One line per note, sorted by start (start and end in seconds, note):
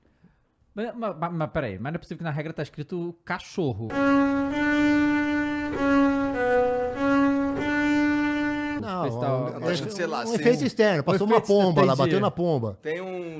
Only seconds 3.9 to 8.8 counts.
3.90 4.50 C#4
4.50 5.73 D4
5.75 6.34 C#4
6.34 6.95 B3
6.95 7.56 C#4
7.58 8.80 D4